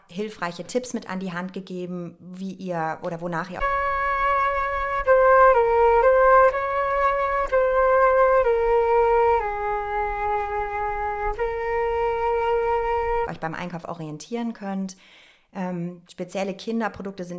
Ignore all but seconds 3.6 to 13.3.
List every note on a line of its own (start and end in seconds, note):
3.60 5.05 C#5
5.06 5.54 C5
5.54 6.02 A#4
6.02 6.50 C5
6.51 7.48 C#5
7.51 8.43 C5
8.43 9.39 A#4
9.39 11.33 G#4
11.37 13.27 A#4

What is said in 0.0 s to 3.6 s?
hilfreiche Tipps mit an die Hand gegeben, wie ihr oder wonach ihr